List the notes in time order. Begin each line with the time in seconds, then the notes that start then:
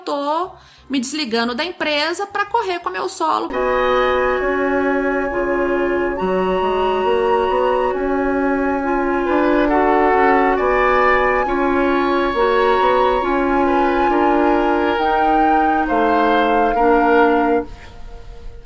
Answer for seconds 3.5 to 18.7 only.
3.50 B3 F#4 D#5 G#5
4.40 C#4 C#5
5.30 C#3 F4
6.16 F#3 F#4 A#5
6.61 G#3
7.04 A#3
7.48 B3
7.93 C#4 G#5
8.83 F4
9.25 D4 B4
9.68 F#4 A4 F#5
10.13 C#4
10.56 B3 D5 G#5
11.44 C#4 F4 C#5
12.33 A#3 F#4 A#5
12.80 B3
13.20 C#4 F4 G#5
13.66 B4
14.08 D4 A#4
14.98 D#4 G5
15.87 A3 C5 F5
16.73 A#3 D4 A#4